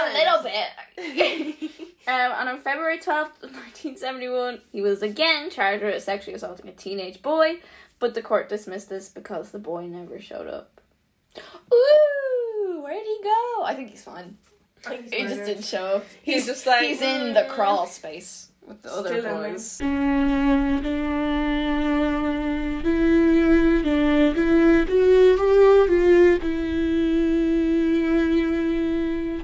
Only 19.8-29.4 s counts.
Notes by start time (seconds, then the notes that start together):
19.80 C#4
20.82 D4
22.83 E4
23.84 D4
24.35 E4
24.88 F#4
25.37 G4
25.87 F4
26.41 E4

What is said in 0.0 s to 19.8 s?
a little bit. Um, and on February 12th, 1971, he was again charged with sexually assaulting a teenage boy, but the court dismissed this because the boy never showed up. Ooh, where'd he go? I think he's fine. He's He just didn't show up. He's just like He's in the crawl space with the other boys.